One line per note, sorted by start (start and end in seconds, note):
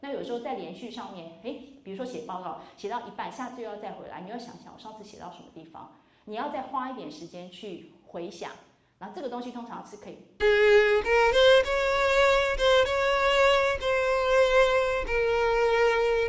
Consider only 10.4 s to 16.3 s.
10.40 11.02 G#4
11.04 11.32 A#4
11.32 11.63 C5
11.64 12.57 C#5
12.57 12.85 C5
12.85 13.78 C#5
13.80 15.04 C5
15.06 16.28 A#4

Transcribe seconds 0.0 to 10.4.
那有时候在连续上面，诶，比如说写报告写到一半，下次又要再回来，你要想想我上次写到什么地方，你要再花一点时间去回想，那这个东西通常是可以。